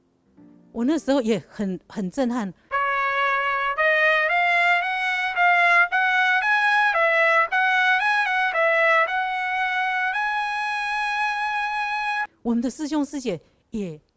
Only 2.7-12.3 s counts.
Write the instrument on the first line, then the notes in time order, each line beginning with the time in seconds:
trumpet
2.71 C#5
3.76 D#5
4.29 F5
4.81 F#5
5.35 F5
5.91 F#5
6.41 G#5
6.93 E5
7.51 F#5
8.00 G#5
8.26 F#5
8.53 E5
9.07 F#5
10.13 G#5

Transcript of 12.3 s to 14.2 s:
我们的师兄师姐也